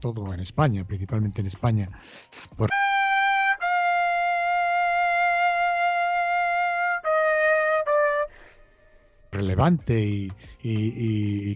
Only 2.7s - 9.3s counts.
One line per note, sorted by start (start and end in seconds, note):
2.70 3.56 G5
3.60 7.03 F5
7.04 7.85 D#5
7.85 8.28 D5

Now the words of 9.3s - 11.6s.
relevante y, y,